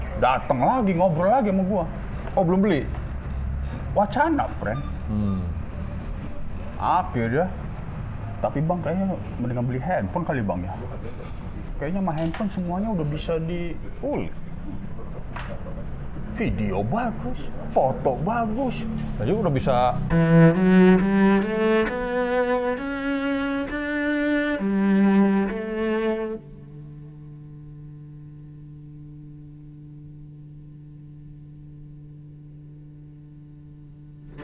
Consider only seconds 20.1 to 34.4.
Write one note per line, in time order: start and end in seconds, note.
20.10 20.54 E3
20.54 20.99 F#3
21.00 21.42 G3
21.42 21.87 A3
21.88 22.77 B3
22.77 23.67 C#4
23.70 24.59 D4
24.59 25.48 G3
25.48 26.35 A3
26.35 34.41 D3